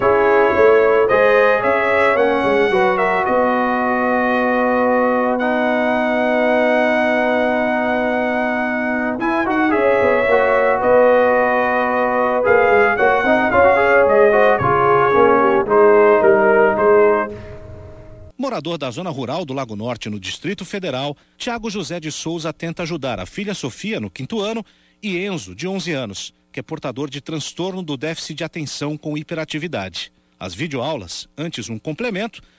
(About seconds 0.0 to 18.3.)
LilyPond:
<<
  \new Staff \with { instrumentName = "trumpet" } { \time 4/4 \tempo 4 = 111 cis''2 dis''4 e''4 | fis''4. e''8 dis''2~ | dis''2 fis''2~ | fis''1~ |
fis''4 gis''8 fis''8 e''2 | dis''2. f''4 | fis''4 f''4 dis''4 cis''4~ | cis''4 c''4 ais'4 c''4 | }
  \new Staff \with { instrumentName = "horn" } { \time 4/4 gis'4 cis''4 c''4 cis''4~ | cis''4 b'8 ais'8 b'2~ | b'1~ | b'1~ |
b'2 cis''2 | b'1 | cis''8 dis''8 cis''4. c''8 gis'4~ | gis'8 g'8 gis'4 ais'4 gis'4 | }
  \new Staff \with { instrumentName = "trombone" } { \time 4/4 e'2 gis'2 | cis'4 fis'2.~ | fis'2 dis'2~ | dis'1~ |
dis'4 e'8 fis'8 gis'4 fis'4~ | fis'2. gis'4 | fis'8 dis'8 f'16 fis'16 gis'4 fis'8 f'4 | cis'4 dis'2. | }
  \new Staff \with { instrumentName = "tuba" } { \time 4/4 cis'4 a4 gis4 cis'4 | ais8 gis8 fis4 b2~ | b1~ | b1~ |
b4 e'8 dis'8 cis'8 b8 ais4 | b2. ais8 gis8 | ais8 c'8 cis'4 gis4 cis4 | ais4 gis4 g4 gis4 | }
>>